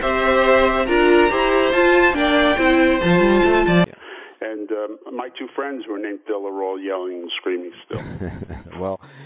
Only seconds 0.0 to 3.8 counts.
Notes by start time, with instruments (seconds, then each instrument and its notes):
0.00 cello C4, viola G4, violin C5 E5
0.86 cello D4, viola F4, violin A#4 A#5
1.30 cello E4, viola G4, violin C5
1.72 cello F4, viola F4, violin A5
2.13 cello A#3, viola D4, violin D5 G5
2.57 cello C4, viola E4, violin C5
3.00 cello F3, viola F4, violin A5
3.19 cello G3
3.44 cello A3
3.67 cello F3, violin D5